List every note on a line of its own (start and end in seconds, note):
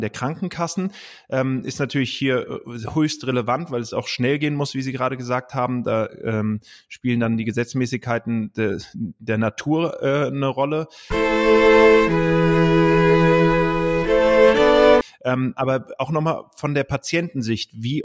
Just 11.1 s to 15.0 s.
11.11 12.06 A3
11.11 14.52 E4
11.11 12.08 A4
11.11 12.09 C5
12.06 14.03 E3
12.06 14.04 G#4
12.06 14.07 B4
14.05 14.56 A3
14.05 15.01 A4
14.05 14.54 C5
14.52 15.01 B3
14.52 15.01 D4
14.52 15.01 D5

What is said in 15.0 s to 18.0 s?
Ähm, aber auch nochmal von der Patientensicht. Wie